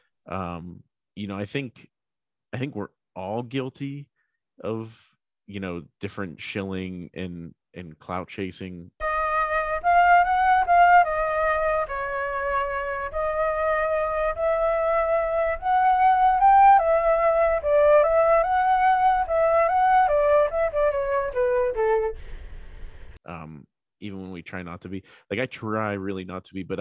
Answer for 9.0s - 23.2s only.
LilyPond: \new Staff \with { instrumentName = "flute" } { \time 4/4 \tempo 4 = 146 dis''2 f''4 fis''4 | f''4 dis''2 cis''4~ | cis''2 dis''2~ | dis''4 e''2. |
fis''2 g''4 e''4~ | e''4 d''4 e''4 fis''4~ | fis''4 e''4 fis''4 d''4 | e''8 d''8 cis''4 b'4 a'4 | }